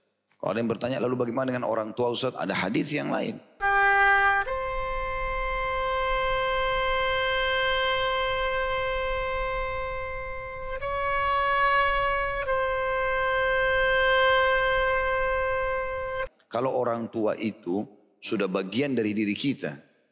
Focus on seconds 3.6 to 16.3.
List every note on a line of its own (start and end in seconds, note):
3.60 4.45 G4
4.46 10.79 C5
10.80 12.46 C#5
12.46 16.26 C5